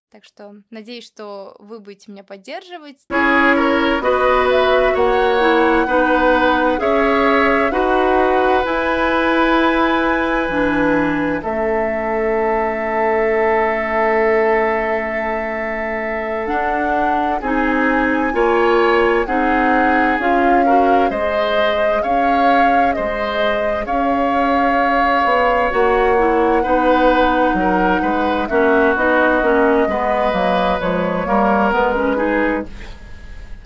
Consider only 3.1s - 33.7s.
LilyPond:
<<
  \new Staff \with { instrumentName = "flute" } { \time 4/4 \tempo 4 = 65 cis''4 dis''8 e''8 fis''2 | e''4 fis''4 gis''2~ | gis''4 e''2.~ | e''2~ e''8 fis''4 gis''8~ |
gis''4. fis''4 f''4 dis''8~ | dis''8 f''4 dis''4 f''4.~ | f''8 fis''2. e''8 | dis''2 cis''4 b'4 | }
  \new Staff \with { instrumentName = "oboe" } { \time 4/4 gis'8 ais'8 b'4 cis''4 b'4 | cis''4 b'2.~ | b'4 a'2.~ | a'2.~ a'8 gis'8~ |
gis'8 cis''4 gis'4. ais'8 c''8~ | c''8 cis''4 c''4 cis''4.~ | cis''4. b'4 ais'8 b'8 fis'8~ | fis'4 b'4. ais'4 gis'8 | }
  \new Staff \with { instrumentName = "clarinet" } { \time 4/4 e'4 fis'4. e'8 dis'4 | gis'4 fis'4 e'2 | d'4 cis'2.~ | cis'2~ cis'8 d'4 dis'8~ |
dis'8 f'4 dis'4 f'8 fis'8 gis'8~ | gis'1~ | gis'8 fis'8 e'8 dis'2 cis'8 | dis'8 cis'8 b8 ais8 gis8 ais8 b16 cis'16 dis'8 | }
  \new Staff \with { instrumentName = "bassoon" } { \time 4/4 cis'4 b4 ais4 b4 | cis'4 dis'4 e'2 | e4 a2.~ | a2~ a8 d'4 c'8~ |
c'8 ais4 c'4 cis'4 gis8~ | gis8 cis'4 gis4 cis'4. | b8 ais4 b4 fis8 gis8 ais8 | b8 ais8 gis8 fis8 f8 g8 gis4 | }
>>